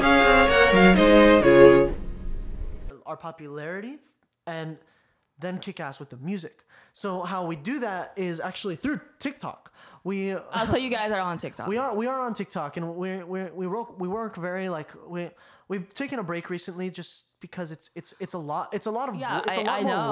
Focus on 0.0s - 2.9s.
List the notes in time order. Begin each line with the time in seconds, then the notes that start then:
0.00 C#4 G#4 C#5 F5
0.24 C4
0.48 A#3 A#4 F#5
0.72 F#3 F5
0.93 G#3 D#4 C5 D#5
1.40 C#3 F4 G#4 C#5